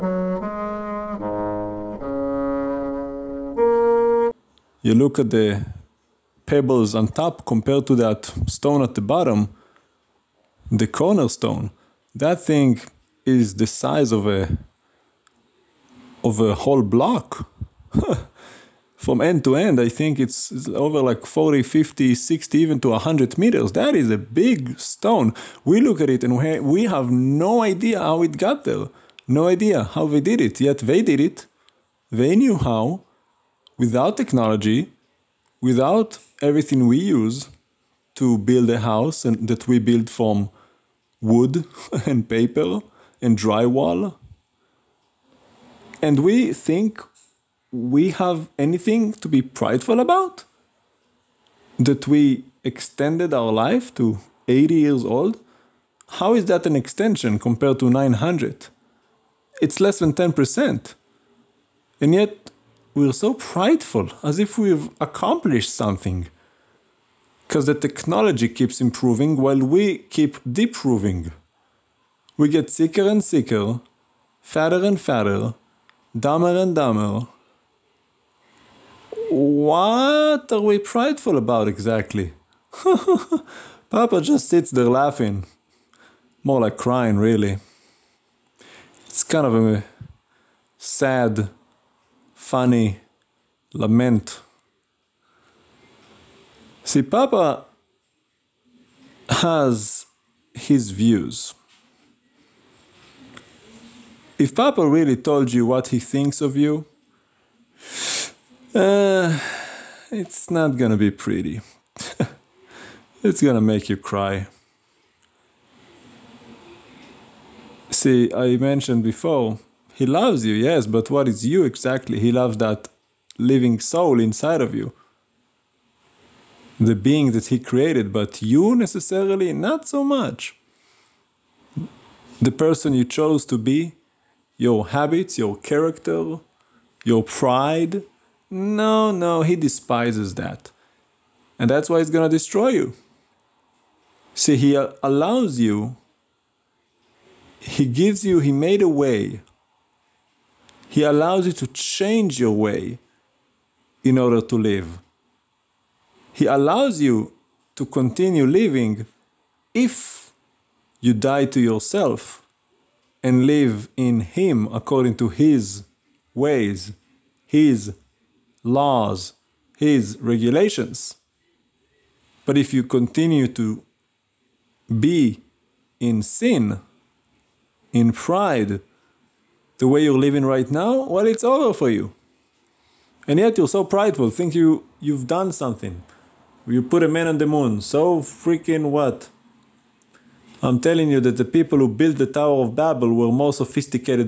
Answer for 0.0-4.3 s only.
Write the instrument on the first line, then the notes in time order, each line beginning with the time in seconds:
bassoon
0.00 F#3
0.40 G#3
1.18 G#2
1.99 C#3
3.55 A#3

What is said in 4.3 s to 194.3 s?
You look at the pebbles on top compared to that stone at the bottom, the cornerstone, that thing is the size of a of a whole block. From end to end, I think it's, it's over like 40, 50, 60, even to 100 meters. That is a big stone. We look at it and we, we have no idea how it got there. No idea how they did it. Yet they did it. They knew how, without technology, without everything we use to build a house and that we build from wood and paper and drywall and we think we have anything to be prideful about that we extended our life to 80 years old how is that an extension compared to 900 it's less than 10% and yet we're so prideful, as if we've accomplished something. Because the technology keeps improving while we keep deproving. We get sicker and sicker, fatter and fatter, dumber and dumber. What are we prideful about exactly? Papa just sits there laughing. More like crying, really. It's kind of a sad funny lament. See, Papa has his views. If Papa really told you what he thinks of you, uh, it's not gonna be pretty. it's gonna make you cry. See, I mentioned before he loves you, yes, but what is you exactly? He loves that living soul inside of you. The being that he created, but you necessarily not so much. The person you chose to be, your habits, your character, your pride. No, no, he despises that. And that's why he's going to destroy you. See, he allows you, he gives you, he made a way he allows you to change your way in order to live. He allows you to continue living if you die to yourself and live in Him according to His ways, His laws, His regulations. But if you continue to be in sin, in pride, the way you're living right now, well, it's over for you. And yet you're so prideful, think you you've done something. You put a man on the moon. So freaking what? I'm telling you that the people who built the Tower of Babel were more sophisticated